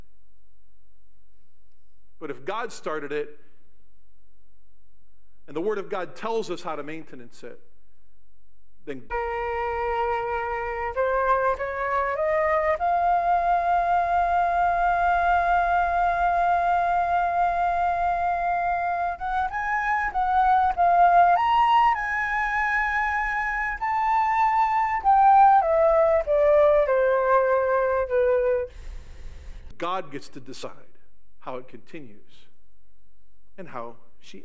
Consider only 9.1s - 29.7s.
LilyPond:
\new Staff \with { instrumentName = "flute" } { \time 4/4 \tempo 4 = 98 ais'2. c''4 | cis''4 dis''4 f''2~ | f''1~ | f''1~ |
f''8 fis''8 gis''4 fis''4 f''4 | ais''4 gis''2. | a''2 g''4 e''4 | d''4 c''2 b'4 | }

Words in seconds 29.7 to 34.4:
God gets to decide how it continues and how she